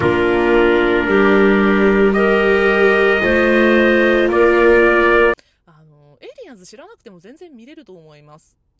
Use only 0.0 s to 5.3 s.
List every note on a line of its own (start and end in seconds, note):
0.00 1.06 A#3
0.00 2.12 D4
0.00 1.06 F4
0.00 2.13 A#4
1.06 3.20 G3
1.06 2.14 G4
2.12 3.19 G4
2.12 3.22 A#4
2.12 4.27 D#5
3.20 4.28 A3
3.20 5.34 F4
3.20 4.29 C5
4.28 5.34 A#3
4.28 5.34 A#4
4.28 5.34 D5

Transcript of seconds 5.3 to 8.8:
あの、エイリアンズ知らなくても全然見れると思います。